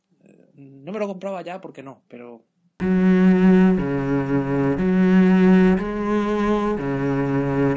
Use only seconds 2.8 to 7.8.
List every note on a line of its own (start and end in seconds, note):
2.80 3.77 F#3
3.77 4.77 C#3
4.77 5.77 F#3
5.77 6.77 G#3
6.78 7.76 C#3